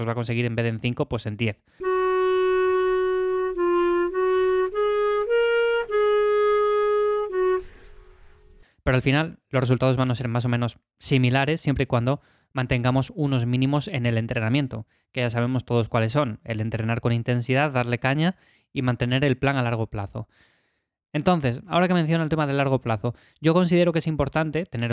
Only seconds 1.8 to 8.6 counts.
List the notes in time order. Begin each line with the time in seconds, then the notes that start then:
1.80 F#4
3.54 F4
4.10 F#4
4.71 G#4
5.26 A#4
5.88 G#4
7.29 F#4